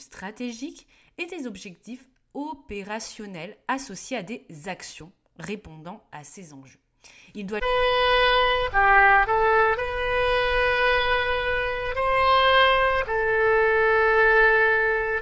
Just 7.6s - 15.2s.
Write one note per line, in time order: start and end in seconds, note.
7.60 8.70 B4
8.73 9.27 G4
9.27 9.77 A4
9.77 11.95 B4
11.95 13.04 C5
13.06 15.22 A4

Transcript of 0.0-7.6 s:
stratégiques et des objectifs opérationnels associés à des actions répondant à ces enjeux. Il doit